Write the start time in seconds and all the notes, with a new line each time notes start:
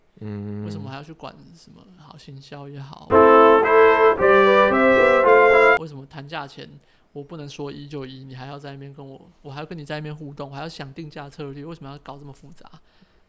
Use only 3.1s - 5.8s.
3.10 A3 C4 E4 A4
3.62 E4 A4 C5
4.17 G3 G4 C5 D5
4.45 B4
4.69 C4 C5 E5
4.98 B3
5.23 A3 F4 F5
5.52 E4